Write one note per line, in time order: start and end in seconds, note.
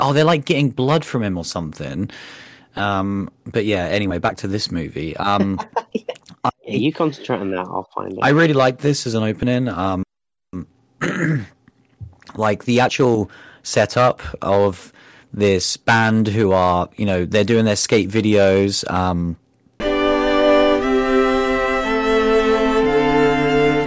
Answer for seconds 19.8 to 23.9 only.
19.80 20.83 B3
19.80 20.80 D4
19.80 21.83 G4
19.80 20.81 D5
20.80 23.86 C4
20.80 21.83 C4
20.80 22.84 E5
21.83 22.82 A3
21.83 23.86 A4
22.82 23.84 D3
22.82 23.86 F5